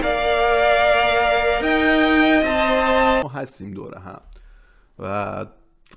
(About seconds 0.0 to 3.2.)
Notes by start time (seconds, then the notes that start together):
0.00 A#3 A#4 D5 F5
1.60 D#4 D#5 G5
2.42 C4 C5 A5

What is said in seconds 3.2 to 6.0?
و هستیم دوره هم. و